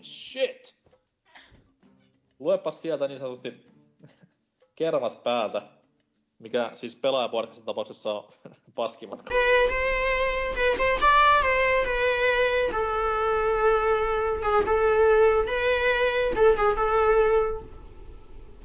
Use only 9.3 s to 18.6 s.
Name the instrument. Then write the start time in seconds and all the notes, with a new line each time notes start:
viola
9.30 B4
9.69 C5
10.55 B4
10.78 C5
11.00 D5
11.42 C5
11.85 B4
12.72 A4
14.42 G#4
14.66 A4
15.47 B4
16.35 A4
16.56 G#4
16.76 A4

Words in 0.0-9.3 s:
shit! Luepa sieltä niin sanotusti kervat päältä, mikä siis pelaajapuolikassa tapauksessa on paskimmat